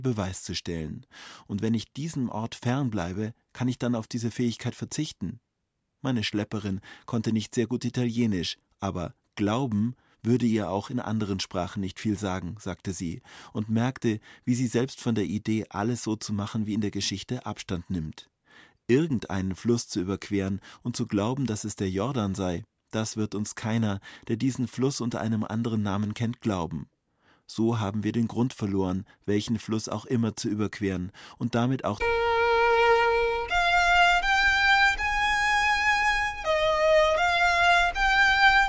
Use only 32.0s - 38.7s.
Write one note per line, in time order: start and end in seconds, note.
32.00 33.48 A#4
33.49 34.22 F5
34.22 34.96 G5
34.98 36.44 G#5
36.44 37.17 D#5
37.17 37.91 F5
37.95 38.69 G5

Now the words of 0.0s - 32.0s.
Beweis zu stellen. Und wenn ich diesem Ort fernbleibe, kann ich dann auf diese Fähigkeit verzichten. Meine Schlepperin konnte nicht sehr gut Italienisch, aber glauben würde ihr auch in anderen Sprachen nicht viel sagen, sagte sie, und merkte, wie sie selbst von der Idee, alles so zu machen wie in der Geschichte, Abstand nimmt. Irgendeinen Fluss zu überqueren und zu glauben, dass es der Jordan sei, das wird uns keiner, der diesen Fluss unter einem anderen Namen kennt, glauben. So haben wir den Grund verloren, welchen Fluss auch immer zu überqueren und damit auch